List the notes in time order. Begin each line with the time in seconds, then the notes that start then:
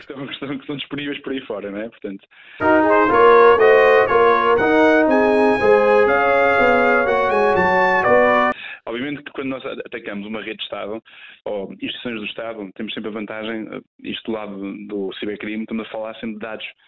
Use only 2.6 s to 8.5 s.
2.60 D#4 F#4 A#4
2.83 G#4
2.89 C5
3.08 A#3 F4 A#4 C#5
3.57 A3 F#4 C5 D#5
4.07 A#3 F4 A#4 C#5
4.56 D#4 F#5
5.06 C4 G#4 G#5
5.58 G#3 G#4 C5
6.06 C#4 C#5 F5
6.58 B3
7.05 A#3 F#4 F#5
7.29 G#3 G#5
7.55 F#3 A5
8.03 B3 B4 D5